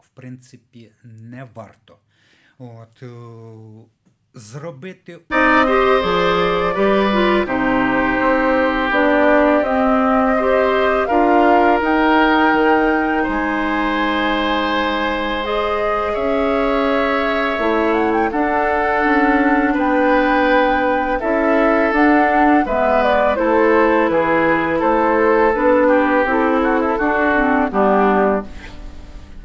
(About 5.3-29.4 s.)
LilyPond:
<<
  \new Staff \with { instrumentName = "flute" } { \time 4/4 \tempo 4 = 83 dis''4 d''2 c''4~ | c''4 d''4 dis''2 | f''4 g''2 gis''4~ | gis''2 dis''4 e''4~ |
e''4. fis''16 g''16 fis''2 | g''2 e''4 fis''4 | e''8 d''8 c''4 b'4 c''4 | b'4 a'2 g'4 | }
  \new Staff \with { instrumentName = "oboe" } { \time 4/4 d''8 c''4. b'4 g'4~ | g'2. c''4 | ais'2. c''4~ | c''2. cis''4~ |
cis''2 a'2 | b'2 a'2 | b'4 a'4 gis'4 a'4~ | a'8 g'4 fis'16 e'16 fis'4 d'4 | }
  \new Staff \with { instrumentName = "clarinet" } { \time 4/4 dis'8 g'8 gis'4 g'8 f'8 dis'4~ | dis'4 d'4 c'4 g'4 | f'4 dis'2.~ | dis'2 gis'2~ |
gis'4 e'4 d'2~ | d'2 e'4 d'4 | b4 e'2. | d'4 e'4 d'8 c'8 b4 | }
  \new Staff \with { instrumentName = "bassoon" } { \time 4/4 c'4 f4 g4 c4 | c'4 b4 c'2 | d'4 dis'4 dis4 gis4~ | gis2. cis'4~ |
cis'4 a4 d'4 cis'4 | b2 cis'4 d'4 | gis4 a4 e4 a4 | b4 c'4 d'4 g4 | }
>>